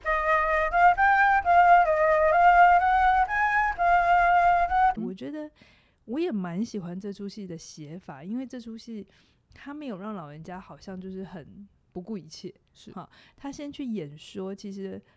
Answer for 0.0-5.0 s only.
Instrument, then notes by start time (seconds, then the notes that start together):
flute
0.04 D#5
0.71 F5
0.96 G5
1.43 F5
1.85 D#5
2.32 F5
2.79 F#5
3.27 G#5
3.77 F5
4.68 F#5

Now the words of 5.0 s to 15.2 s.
嗯、我觉得我也蛮喜欢这出戏的写法，因为这出戏他没有让老人家好像就是很不顾一切，是。哈，他先去演说，其实